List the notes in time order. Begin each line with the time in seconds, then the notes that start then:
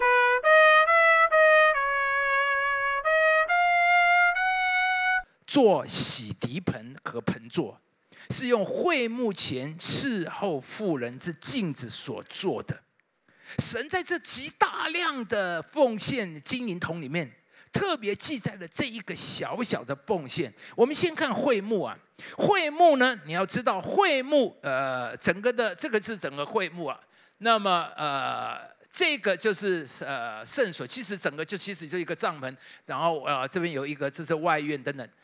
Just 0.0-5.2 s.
0.00 B4
0.43 D#5
0.86 E5
1.30 D#5
1.74 C#5
3.03 D#5
3.48 F5
4.35 F#5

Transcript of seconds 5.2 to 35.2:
做洗涤盆和盆座，是用会幕前侍候妇人之镜子所做的。神在这极大量的奉献金银铜里面，特别记载了这一个小小的奉献。我们先看会幕啊，会幕呢，你要知道会幕呃，整个的这个是整个会幕啊。那么呃。这个就是呃圣所，其实整个就其实就一个帐篷，然后呃这边有一个这是外院等等，